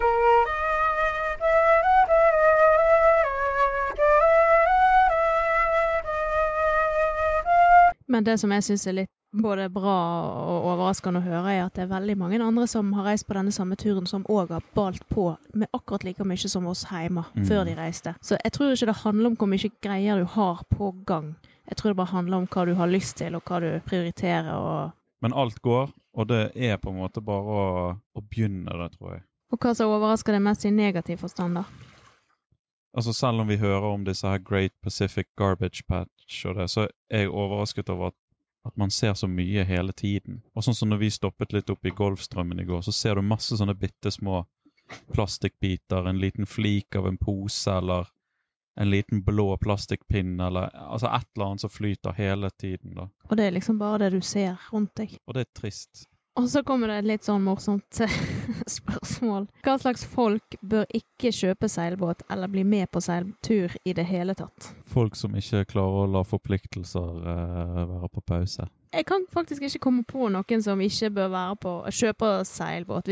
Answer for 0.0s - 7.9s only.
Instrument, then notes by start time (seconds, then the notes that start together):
flute
0.00 A#4
0.45 D#5
1.40 E5
1.82 F#5
2.07 E5
2.31 D#5
2.77 E5
3.23 C#5
3.97 D5
4.20 E5
4.65 F#5
5.09 E5
6.03 D#5
7.44 F5